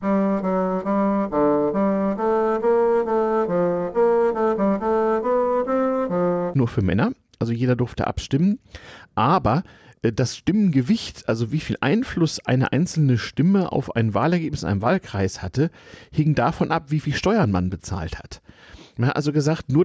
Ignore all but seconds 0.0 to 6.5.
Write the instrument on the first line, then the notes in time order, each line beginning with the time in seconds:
bassoon
0.01 G3
0.42 F#3
0.84 G3
1.30 D3
1.73 G3
2.16 A3
2.61 A#3
3.04 A3
3.47 F3
3.93 A#3
4.33 A3
4.57 G3
4.79 A3
5.21 B3
5.65 C4
6.08 F3